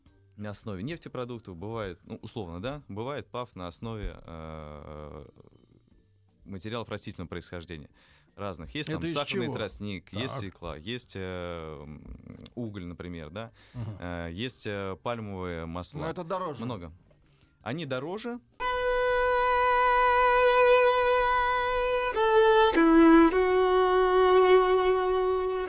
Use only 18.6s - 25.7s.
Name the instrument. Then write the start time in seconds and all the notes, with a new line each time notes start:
violin
18.60 B4
22.14 A4
22.75 E4
23.32 F#4